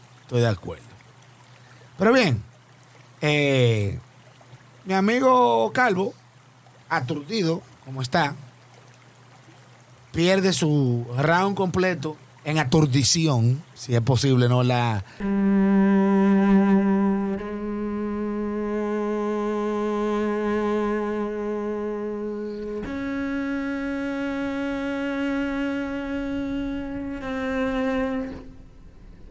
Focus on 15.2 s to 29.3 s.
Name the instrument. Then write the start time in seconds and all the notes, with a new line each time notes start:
cello
15.20 G3
17.38 G#3
22.85 C#4
27.21 C4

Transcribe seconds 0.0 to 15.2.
Estoy de acuerdo. Pero bien, eh, mi amigo Calvo, aturdido como está, pierde su round completo en aturdición, si es posible no la